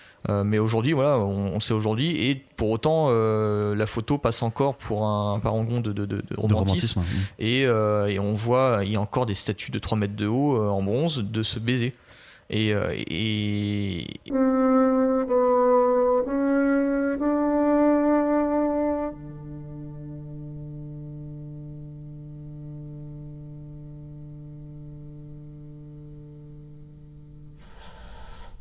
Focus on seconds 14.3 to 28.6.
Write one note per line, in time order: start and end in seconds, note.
14.30 15.26 C4
15.26 16.23 B3
16.24 17.18 C#4
17.18 19.12 D4
19.12 27.58 D3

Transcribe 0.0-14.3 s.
Euh, mais aujourd'hui, voilà, on, sait aujourd'hui. Et pour autant, euh, la photo passe encore pour un parangon de, de, de- de De romantisme. romantisme. Et, euh, et on voit, il y a encore des statues de 3 mètres de haut en bronze de se baiser. Et, et,